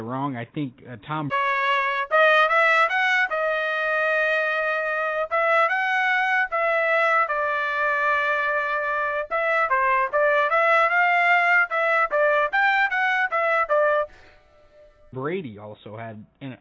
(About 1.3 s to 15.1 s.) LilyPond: \new Staff \with { instrumentName = "trumpet" } { \time 4/4 \tempo 4 = 150 cis''2 dis''4 e''4 | fis''4 dis''2.~ | dis''2 e''4 fis''4~ | fis''4 e''2 d''4~ |
d''1 | e''4 c''4 d''4 e''4 | f''2 e''4 d''4 | g''4 fis''4 e''4 d''4 | }